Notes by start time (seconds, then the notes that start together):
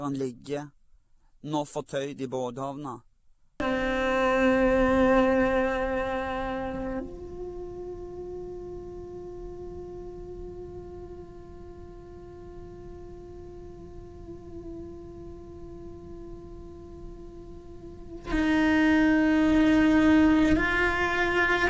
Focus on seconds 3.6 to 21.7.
3.60 C4
6.99 F4
18.31 D#4
20.56 F4